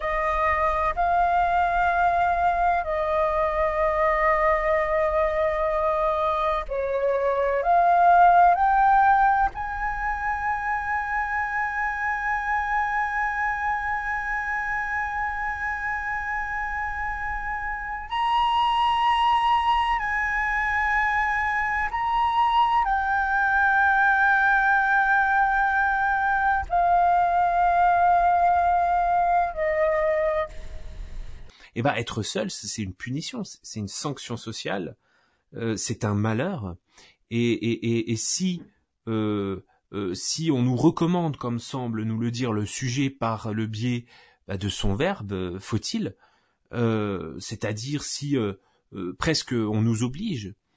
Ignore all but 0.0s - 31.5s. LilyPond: \new Staff \with { instrumentName = "flute" } { \time 4/4 \tempo 4 = 63 dis''4 f''2 dis''4~ | dis''2. cis''4 | f''4 g''4 gis''2~ | gis''1~ |
gis''2. ais''4~ | ais''4 gis''2 ais''4 | g''1 | f''2. dis''4 | }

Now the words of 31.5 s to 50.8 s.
et eh ben être seul, c'est une punition, c'est une sanction sociale, euh, c'est un malheur. Et, et, et, si si on nous recommande, comme semble nous le dire le sujet par le biais bah, de son verbe, faut-il, c'est-à-dire si presque on nous oblige,